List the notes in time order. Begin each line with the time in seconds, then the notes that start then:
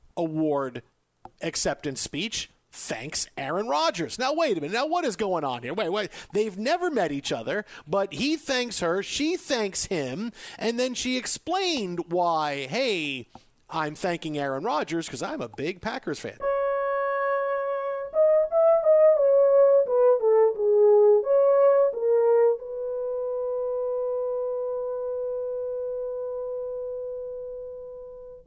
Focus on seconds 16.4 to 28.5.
16.40 C#5
18.13 D#5
18.50 E5
18.83 D#5
19.16 C#5
19.86 B4
20.20 A4
20.55 G#4
21.23 C#5
21.93 A#4
22.58 B4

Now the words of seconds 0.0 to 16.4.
award acceptance speech, thanks Aaron Rodgers. Now, wait a minute. Now, what is going on here? Wait, wait. They've never met each other, but he thanks her, she thanks him, and then she explained why, hey, I'm thanking Aaron Rodgers because I'm a big Packers fan.